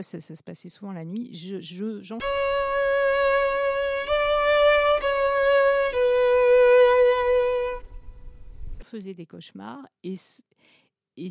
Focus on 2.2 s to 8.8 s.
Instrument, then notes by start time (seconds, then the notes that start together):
violin
2.20 C#5
4.06 D5
5.01 C#5
5.92 B4